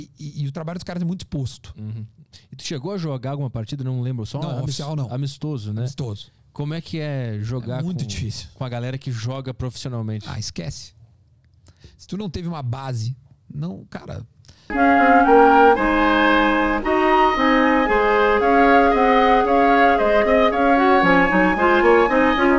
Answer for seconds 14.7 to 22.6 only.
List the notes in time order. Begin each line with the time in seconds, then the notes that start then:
14.70 C#4 G#4 F5
14.98 C4
15.24 A#3 A#4 G5
15.74 G#3 D#4 C5 G#5
16.82 D#4 F#4 D#5 A#5
17.34 C4 D#4 G#5
17.85 G#3 G#4 C5
18.40 C#4 C#5 F5
18.90 C4 D#5 F#5
19.44 C#4 C#5 F5
19.98 G#3 C5 D#5
20.24 C4 D#5
20.51 C#4 C#5 F5
20.76 F#4 F#5
21.00 F3 C#4 G#5
21.28 F#3 D#4
21.55 G#3 F4 C5
21.81 A#3 C#5
22.08 C4 D#4 D#5
22.35 C#4 F4
22.48 D#4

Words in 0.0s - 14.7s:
E, e, o trabalho dos caras é muito exposto. Uhum. E tu chegou a jogar alguma partida? Não lembro, só não, oficial não. Amistoso, né? Amistoso. Como é que é jogar é muito com, difícil. com a galera que joga profissionalmente? Ah, esquece. Se tu não teve uma base, não, cara,